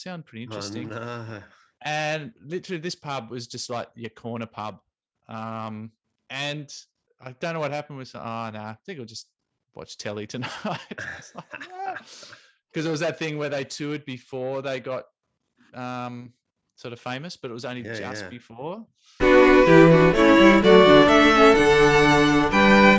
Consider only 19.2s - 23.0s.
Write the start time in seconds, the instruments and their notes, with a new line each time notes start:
19.20 cello B3, viola D4, violin F#4 B4
19.66 cello E3, viola E4, violin G4
19.90 viola D4, violin F#4
20.11 cello A3, viola C#4, violin E4 C#5
20.39 cello G3, viola E4
20.62 cello F#3, viola A3, violin F#4 D5
20.85 cello D3, viola D4
21.06 cello A3, violin A4 E5
21.34 viola C#4
21.54 cello D3, viola D4, violin F#5
22.51 cello G3, violin B4 G5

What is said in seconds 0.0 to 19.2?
Sound pretty Oh, interesting no. And literally this pub was just like your corner pub. Um and i don't know what happened with oh no i think i'll just watch telly tonight. Because it was that thing where they toured before they got um sort of famous but it was only Yeah, just yeah. before.